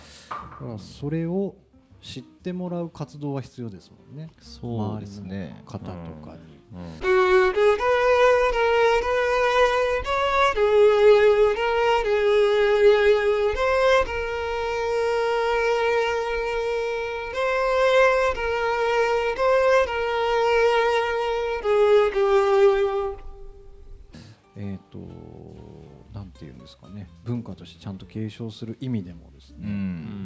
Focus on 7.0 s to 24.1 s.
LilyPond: \new Staff \with { instrumentName = "violin" } { \time 4/4 \tempo 4 = 119 fis'4 gis'8 b'4. ais'4 | b'2 cis''4 gis'4~ | gis'4 ais'4 gis'2~ | gis'4 c''4 ais'2~ |
ais'1~ | ais'8 c''2 ais'4.~ | ais'8 c''4 ais'2~ ais'8~ | ais'4 gis'4 g'2 | }